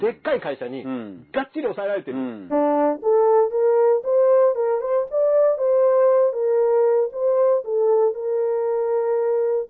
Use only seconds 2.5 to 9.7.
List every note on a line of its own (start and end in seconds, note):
2.50 3.00 D4
3.02 3.50 A4
3.50 4.02 A#4
4.04 4.55 C5
4.55 4.80 A#4
4.80 5.06 C5
5.10 5.58 D5
5.58 6.33 C5
6.33 7.09 A#4
7.12 7.63 C5
7.64 8.14 A4
8.14 9.68 A#4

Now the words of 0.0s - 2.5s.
でっかい会社にうん。がっちり抑えられてうん。